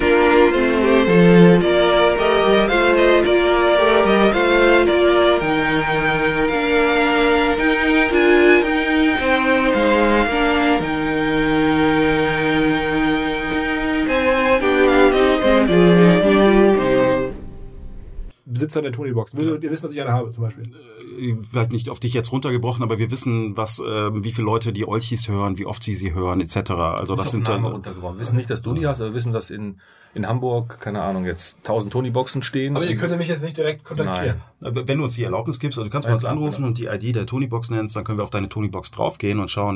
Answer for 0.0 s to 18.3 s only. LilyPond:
<<
  \new Staff \with { instrumentName = "violin" } { \time 4/4 \tempo 4 = 111 ais'4 c''2 d''4 | dis''4 f''8 dis''8 d''4. dis''8 | f''4 d''4 g''2 | f''2 g''4 gis''4 |
g''2 f''2 | g''1~ | g''2 gis''4 g''8 f''8 | dis''4 d''2 c''4 | }
  \new Staff \with { instrumentName = "violin" } { \time 4/4 f'4. g'8 a'4 ais'4~ | ais'4 c''4 ais'2 | c''4 ais'2.~ | ais'1~ |
ais'4 c''2 ais'4~ | ais'1~ | ais'2 c''4 g'4~ | g'8 c''8 gis'4 g'2 | }
  \new Staff \with { instrumentName = "viola" } { \time 4/4 d'4 c'4 f'2 | g'4 f'2 g'4 | f'2 dis'2 | d'2 dis'4 f'4 |
dis'2. d'4 | dis'1~ | dis'2. d'4 | dis'8 c'8 f'8 dis'8 d'8 f'8 dis'4 | }
  \new Staff \with { instrumentName = "cello" } { \time 4/4 ais4 a4 f4 ais4 | a8 g8 a4 ais4 a8 g8 | a4 ais4 dis2 | ais2 dis'4 d'4 |
dis'4 c'4 gis4 ais4 | dis1~ | dis4 dis'4 c'4 b4 | c'8 gis8 f4 g4 c4 | }
>>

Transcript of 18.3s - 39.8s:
Besitzern der Tonybox. Würdet ihr wissen, dass ich eine habe zum Beispiel? Äh, vielleicht nicht auf dich jetzt runtergebrochen, aber wir wissen, was, äh, wie viele Leute die Olchis hören, wie oft sie sie hören, etc. Also das sind dann. Wir wissen nicht, dass du die hast, aber wir wissen, dass in in Hamburg, keine Ahnung, jetzt 1000 Tony-Boxen stehen. Aber ihr könnt mich jetzt nicht direkt kontaktieren. Nein. Wenn du uns die Erlaubnis gibst, also du kannst bei uns anrufen genau. und die ID der Tony-Box nennst, dann können wir auf deine Tony-Box draufgehen und schauen,